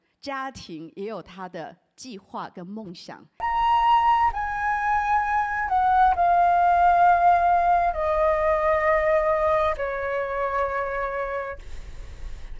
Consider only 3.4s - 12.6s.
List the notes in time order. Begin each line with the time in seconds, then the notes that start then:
3.40 A#5
4.33 G#5
5.69 F#5
6.15 F5
7.93 D#5
9.76 C#5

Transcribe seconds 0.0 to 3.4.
家庭也有他的计划跟梦想，